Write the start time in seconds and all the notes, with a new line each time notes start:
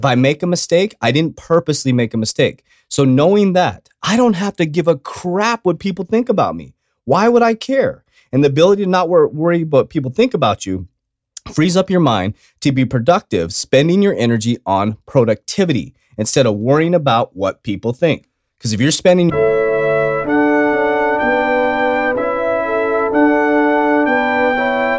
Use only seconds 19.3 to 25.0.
19.30 A3 E4 C#5 E5
20.24 D4 A4 F#5
20.71 C#4
21.18 B3 B4 G5
22.15 C#4 E4 E5
22.64 A4
23.11 D4 F#5
24.05 B3 B4 G5
24.55 E4 C#5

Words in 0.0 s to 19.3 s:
I make a mistake, I didn't purposely make a mistake. So knowing that, I don't have to give a crap what people think about me. Why would I care? And the ability to not worry about what people think about you frees up your mind to be productive, spending your energy on productivity instead of worrying about what people think. Because if you're spending